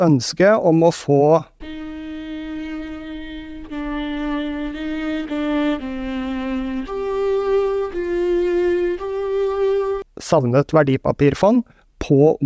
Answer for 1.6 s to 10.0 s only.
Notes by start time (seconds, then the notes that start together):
1.61 D#4
3.70 D4
4.73 D#4
5.28 D4
5.79 C4
6.86 G4
7.93 F4
8.98 G4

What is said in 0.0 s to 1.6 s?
ønske om å få